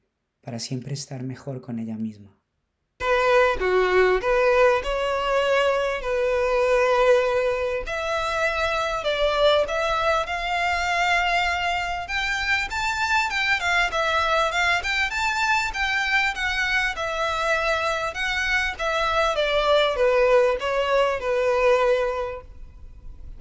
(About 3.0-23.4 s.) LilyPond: \new Staff \with { instrumentName = "violin" } { \time 4/4 \tempo 4 = 99 b'4 fis'4 b'4 cis''4~ | cis''4 b'2. | e''2 d''4 e''4 | f''2. g''4 |
a''4 g''8 f''8 e''4 f''8 g''8 | a''4 g''4 fis''4 e''4~ | e''4 fis''4 e''4 d''4 | b'4 cis''4 b'2 | }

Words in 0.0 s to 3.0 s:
para siempre estar mejor con ella misma.